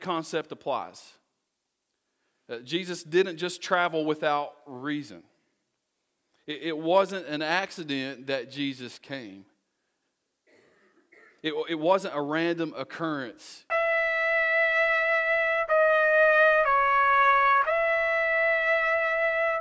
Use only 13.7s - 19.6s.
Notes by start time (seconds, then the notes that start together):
13.70 E5
15.68 D#5
16.65 C#5
17.66 E5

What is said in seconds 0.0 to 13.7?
concept applies. Uh, Jesus didn't just travel without reason. It, it wasn't an accident that Jesus came. It, it wasn't a random occurrence,